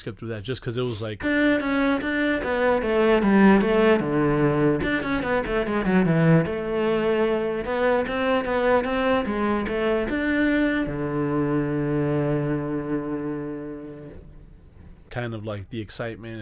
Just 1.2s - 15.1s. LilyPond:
\new Staff \with { instrumentName = "cello" } { \time 4/4 \tempo 4 = 149 d'4 cis'4 d'4 b4 | a4 g4 a4 d4~ | d4 d'8 cis'8 b8 a8 gis8 fis8 | e4 a2. |
b4 c'4 b4 c'4 | gis4 a4 d'2 | d1~ | d1 | }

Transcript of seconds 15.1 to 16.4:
kind of like the excitement